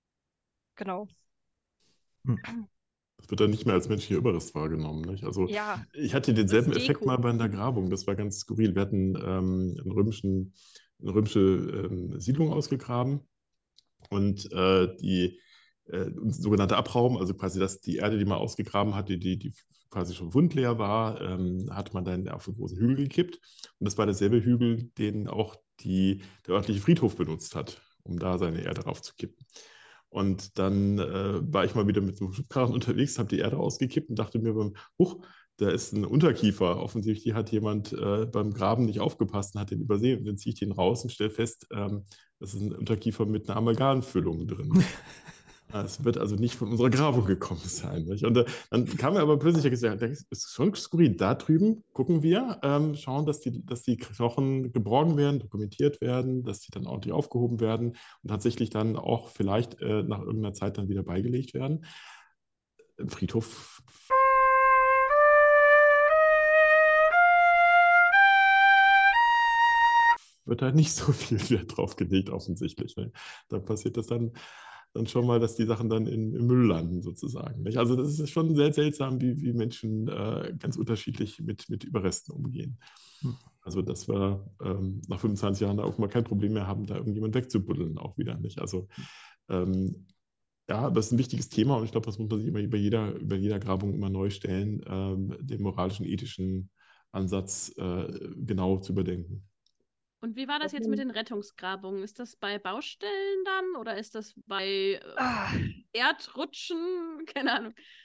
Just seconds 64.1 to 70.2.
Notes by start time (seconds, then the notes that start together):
64.10 C5
65.09 D5
66.09 D#5
67.11 F5
68.12 G5
69.13 A#5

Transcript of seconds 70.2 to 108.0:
wird da nicht so viel Wert drauf gelegt, offensichtlich. Ne? Da passiert das dann dann schon mal, dass die Sachen dann in, im Müll landen, sozusagen. Nicht? Also das ist schon sehr seltsam, wie, wie Menschen äh, ganz unterschiedlich mit, mit Überresten umgehen. Hm. Also dass wir ähm, nach 25 Jahren auch mal kein Problem mehr haben, da irgendjemand wegzubuddeln, auch wieder nicht. Also ähm, ja, es ist ein wichtiges Thema und ich glaube, das muss man sich immer über jeder, über jeder Grabung immer neu stellen, ähm, den moralischen, ethischen Ansatz äh, genau zu überdenken. Und wie war das jetzt mit den Rettungsgrabungen? Ist das bei Baustellen dann oder ist das bei äh, ah. Erdrutschen? Keine Ahnung.